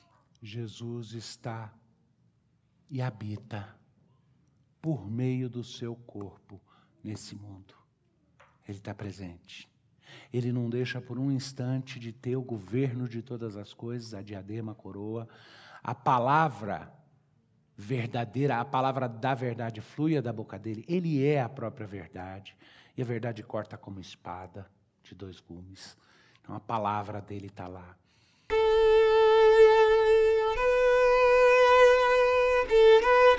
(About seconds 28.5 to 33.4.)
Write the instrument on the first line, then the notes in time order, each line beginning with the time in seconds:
violin
28.50 A4
30.56 B4
32.69 A4
33.02 B4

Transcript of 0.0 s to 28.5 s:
Jesus está e habita por meio do seu corpo nesse mundo. Ele está presente. Ele não deixa por um instante de ter o governo de todas as coisas, a diadema, a coroa. A palavra verdadeira, a palavra da verdade flui da boca dele. Ele é a própria verdade. E a verdade corta como espada de dois gumes. Então a palavra dele está lá.